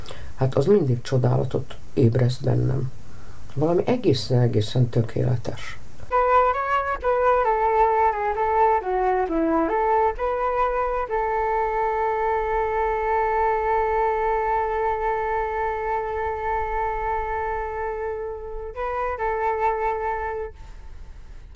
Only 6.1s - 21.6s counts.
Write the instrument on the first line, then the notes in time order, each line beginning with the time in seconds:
flute
6.10 B4
6.53 C#5
7.02 B4
7.44 A4
8.12 G#4
8.35 A4
8.81 F#4
9.28 E4
9.68 A4
10.17 B4
11.08 A4
18.74 B4
19.17 A4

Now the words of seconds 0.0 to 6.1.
hát az mindig csodálatot ébreszt bennem. Valami egészen-egészen tökéletes.